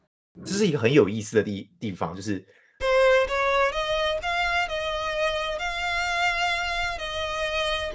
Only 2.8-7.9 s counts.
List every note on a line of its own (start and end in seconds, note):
2.80 3.27 C5
3.28 3.72 C#5
3.72 4.18 D#5
4.22 4.68 F5
4.68 5.58 D#5
5.58 6.98 F5
6.98 7.91 D#5